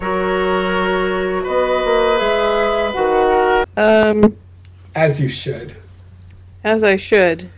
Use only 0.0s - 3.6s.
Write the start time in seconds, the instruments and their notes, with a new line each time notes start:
0.00 bassoon F#3, clarinet F#4, oboe A#4, flute C#5
1.43 bassoon B3, oboe B4, flute D#5
1.84 bassoon A#3
2.16 bassoon G#3, clarinet G#4, flute E5
2.92 bassoon D#3, clarinet F#4, flute F#5
3.29 oboe A#4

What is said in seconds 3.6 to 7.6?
Um, as you should. as I should.